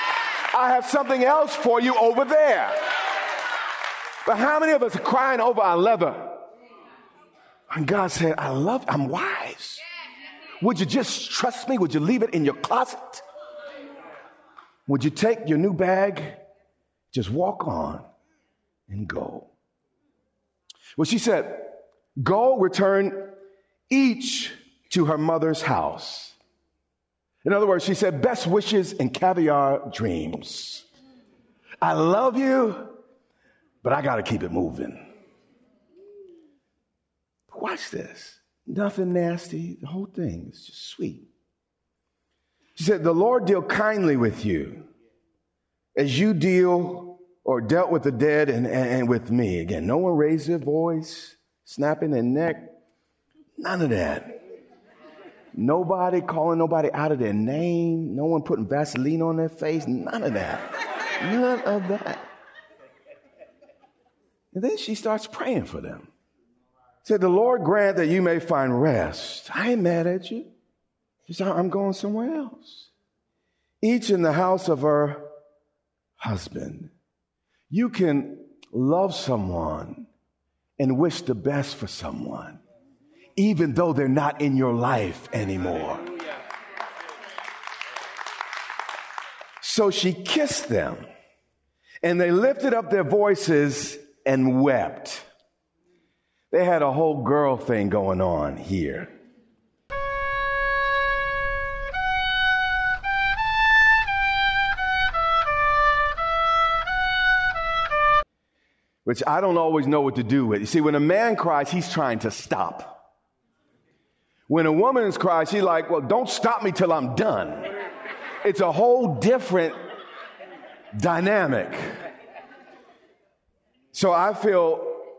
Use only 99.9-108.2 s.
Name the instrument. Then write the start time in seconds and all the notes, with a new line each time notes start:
oboe
99.90 C#5
101.92 F#5
103.02 G5
103.36 A5
104.06 G5
104.76 F#5
105.13 E5
105.45 D5
106.16 E5
106.85 F#5
107.54 E5
107.89 D5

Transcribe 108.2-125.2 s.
which I don't always know what to do with. You see, when a man cries, he's trying to stop. When a woman cries, she's like, well, don't stop me till I'm done. It's a whole different dynamic. So I feel